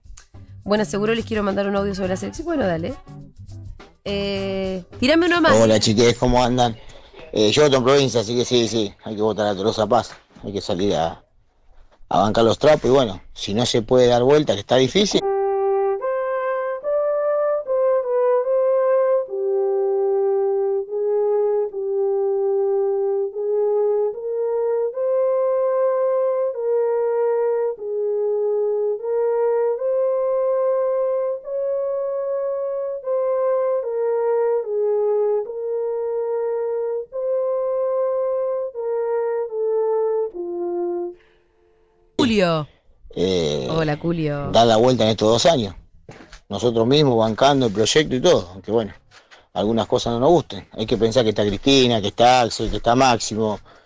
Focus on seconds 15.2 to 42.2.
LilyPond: \new Staff \with { instrumentName = "horn" } { \time 4/4 \tempo 4 = 74 g'4 c''4 d''4 c''8 b'8 | c''4 g'2 gis'4 | g'2 gis'4 ais'4 | c''2 ais'4. gis'8~ |
gis'4 ais'4 c''2 | cis''2 c''4 ais'4 | gis'4 ais'2 c''4~ | c''4 ais'4 a'4 f'4 | }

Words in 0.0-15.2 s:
Bueno, seguro les quiero mandar un audio sobre la selección. Bueno, dale. Eh, tirame uno más. Hola chiques, ¿cómo andan? Eh, yo voto en provincia, así que sí, sí, hay que votar a Tolosa Paz, hay que salir a, a bancar los trapos y bueno, si no se puede dar vuelta, que está difícil,